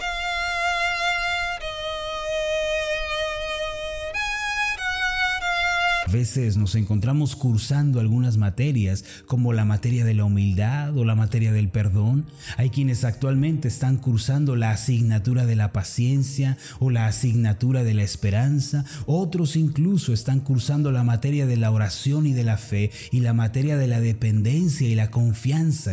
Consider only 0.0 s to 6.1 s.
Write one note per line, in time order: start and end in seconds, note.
0.00 1.60 F5
1.60 4.13 D#5
4.13 4.77 G#5
4.77 5.41 F#5
5.41 6.04 F5